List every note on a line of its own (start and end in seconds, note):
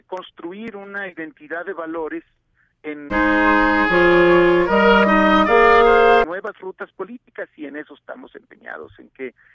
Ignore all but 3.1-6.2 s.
3.10 3.86 G#3
3.10 3.89 D#4
3.10 4.66 G#4
3.10 3.89 C5
3.89 4.68 F3
3.89 4.69 F4
3.89 4.68 C#5
4.66 5.47 G3
4.66 5.05 A#4
4.66 5.06 A#4
4.66 5.47 D#5
5.06 5.45 D#4
5.06 5.45 D#5
5.45 6.24 A#3
5.45 6.24 G#4
5.45 5.84 D5
5.45 6.24 F5
5.85 6.24 C5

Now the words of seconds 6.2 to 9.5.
nuevas rutas políticas y en eso estamos empeñados, en que